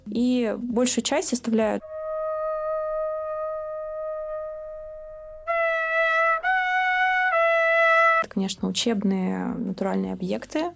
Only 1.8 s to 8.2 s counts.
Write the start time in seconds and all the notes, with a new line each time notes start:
1.80 D#5
5.46 E5
6.43 F#5
7.31 E5